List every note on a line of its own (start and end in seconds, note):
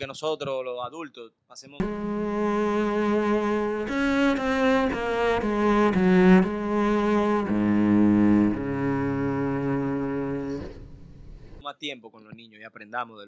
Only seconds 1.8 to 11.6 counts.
1.80 3.87 G#3
3.88 4.36 C#4
4.36 4.88 C4
4.93 5.42 A#3
5.42 5.93 G#3
5.94 6.43 F#3
6.43 7.46 G#3
7.48 8.52 G#2
8.53 10.60 C#3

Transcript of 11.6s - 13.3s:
más tiempo con los niños y aprendamos de